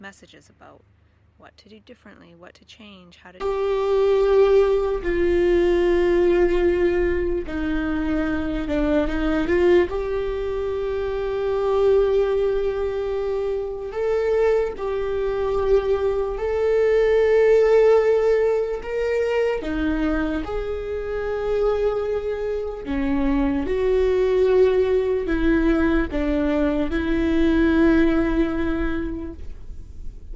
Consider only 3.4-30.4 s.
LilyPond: \new Staff \with { instrumentName = "viola" } { \time 4/4 \tempo 4 = 74 g'2 f'2~ | f'4 dis'4. d'8 dis'8 f'8 | g'1~ | g'4 a'4 g'2 |
a'2. ais'4 | dis'4 gis'2. | cis'4 fis'2 e'4 | d'4 e'2. | }